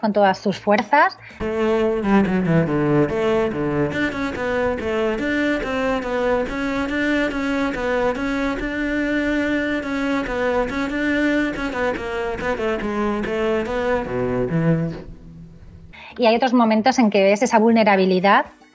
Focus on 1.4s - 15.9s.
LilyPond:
\new Staff \with { instrumentName = "cello" } { \time 4/4 \tempo 4 = 142 a4. g8 fis8 e8 d4 | a4 d4 d'8 cis'8 b4 | a4 d'4 c'4 b4 | cis'4 d'4 cis'4 b4 |
cis'4 d'2. | cis'4 b4 cis'8 d'4. | cis'8 b8 ais4 b8 a8 gis4 | a4 b4 b,4 e4 | }